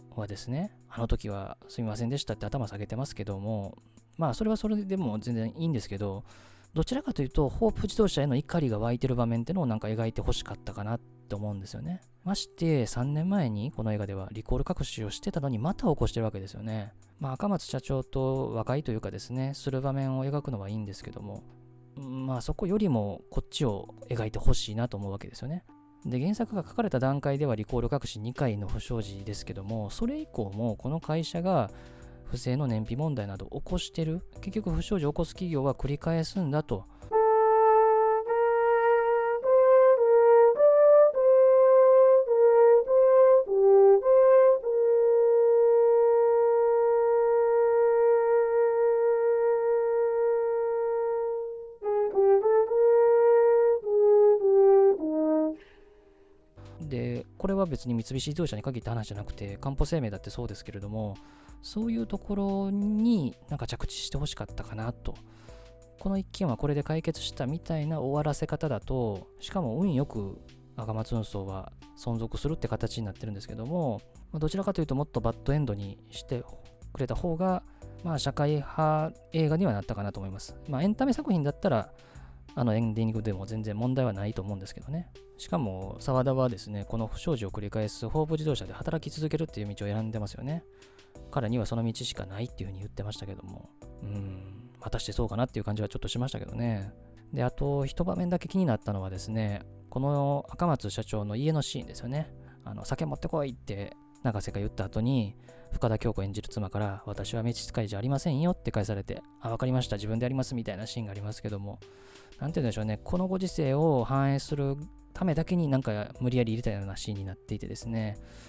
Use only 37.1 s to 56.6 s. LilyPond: \new Staff \with { instrumentName = "horn" } { \time 4/4 \tempo 4 = 104 a'2 ais'2 | c''4 ais'4 d''4 c''4~ | c''4 ais'4 c''4 g'4 | c''4 ais'2.~ |
ais'1~ | ais'1~ | ais'4. gis'8 g'8 a'8 ais'4~ | ais'4 gis'4 g'4 dis'4 | }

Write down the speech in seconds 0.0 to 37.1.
はですね、あの時はすみませんでしたって頭下げてますけども、まあそれはそれでも全然いいんですけど、どちらかというと、ホープ自動車への怒りが湧いてる場面ってのをなんか描いてほしかったかなって思うんですよね。まして、3年前にこの映画ではリコール隠しをしてたのにまた起こしてるわけですよね。まあ赤松社長と和解というかですね、する場面を描くのはいいんですけども、まあそこよりもこっちを描いてほしいなと思うわけですよね。で、原作が書かれた段階ではリコール隠し2回の不祥事ですけども、それ以降もこの会社が 不正の燃費問題など起こしてる、結局不祥事を起こす企業は繰り返すんだと。